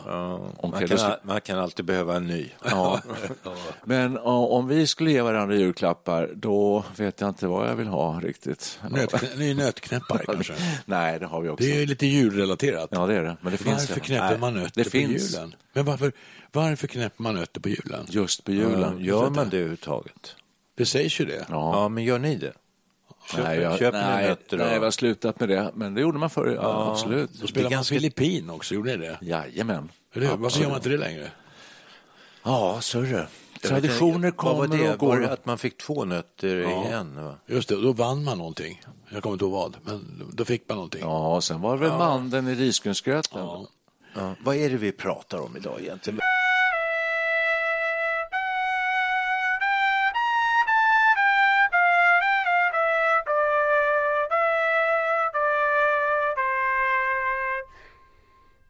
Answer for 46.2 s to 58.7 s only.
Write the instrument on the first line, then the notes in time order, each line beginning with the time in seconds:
trumpet
46.20 F#5
46.71 E5
48.32 F#5
49.60 G5
50.14 A#5
50.66 A5
51.16 G5
51.72 F5
52.21 G5
52.45 F5
52.72 E5
53.26 D5
54.29 E5
55.33 D5
56.36 C5